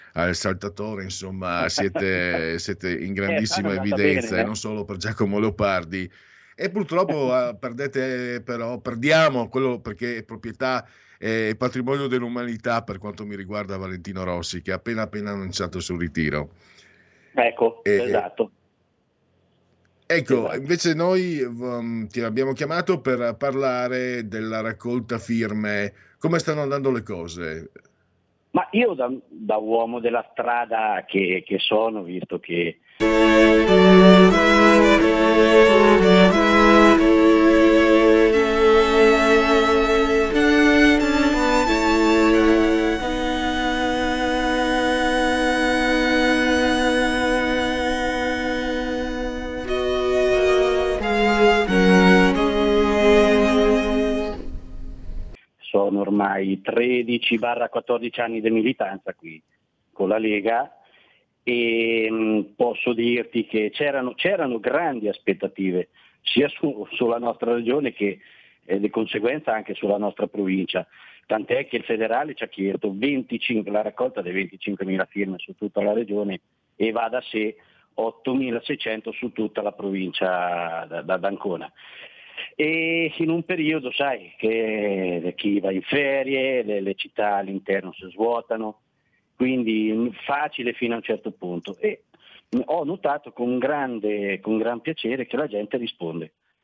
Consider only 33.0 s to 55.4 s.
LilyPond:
<<
  \new Staff \with { instrumentName = "violin" } { \time 4/4 \tempo 4 = 90 cis''4 d''4 e''8. d''16 cis''4~ | cis''8 d''8 e''4 cis''2 | e''2. fis''4 | a''2 fis''2~ |
fis''1~ | fis''1~ | fis''4 dis''2 f''4 | fis''4 dis''2. | }
  \new Staff \with { instrumentName = "violin" } { \time 4/4 a'2 b'4 a'4~ | a'4 b'4 a'2~ | a'1~ | a'8 b'8 cis''2 b'4~ |
b'1~ | b'1~ | b'1 | ais'4 gis'2. | }
  \new Staff \with { instrumentName = "viola" } { \time 4/4 e'4 fis'4 e'2 | fis'4 e'2. | cis'2. d'4~ | d'4 e'2 dis'4~ |
dis'1~ | dis'1~ | dis'4 fis'2 gis'4 | cis'2 c'2 | }
  \new Staff \with { instrumentName = "cello" } { \time 4/4 a4 fis4 gis4 a4 | gis8 fis8 gis4 a2~ | a2. d'4 | cis'8 b8 a2 b4~ |
b1~ | b1~ | b2 ais4 gis4 | fis4 gis2. | }
>>